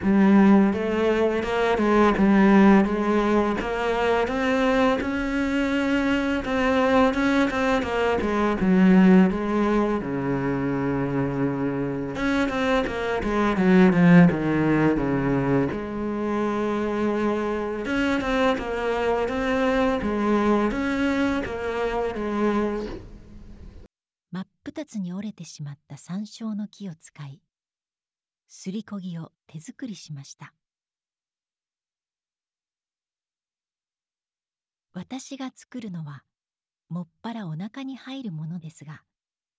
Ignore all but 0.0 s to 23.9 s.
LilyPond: \new Staff \with { instrumentName = "cello" } { \time 4/4 \tempo 4 = 84 g4 a4 ais8 gis8 g4 | gis4 ais4 c'4 cis'4~ | cis'4 c'4 cis'8 c'8 ais8 gis8 | fis4 gis4 cis2~ |
cis4 cis'8 c'8 ais8 gis8 fis8 f8 | dis4 cis4 gis2~ | gis4 cis'8 c'8 ais4 c'4 | gis4 cis'4 ais4 gis4 | }